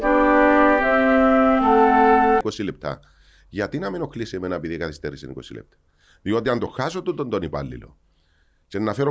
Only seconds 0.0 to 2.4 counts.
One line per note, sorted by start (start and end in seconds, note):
0.00 0.81 B3
0.00 0.78 D4
0.00 1.61 G4
0.00 0.80 D5
0.78 2.38 C4
0.78 1.60 C4
0.78 1.60 E5
1.60 2.40 A3
1.60 2.41 A4
1.60 2.41 F#5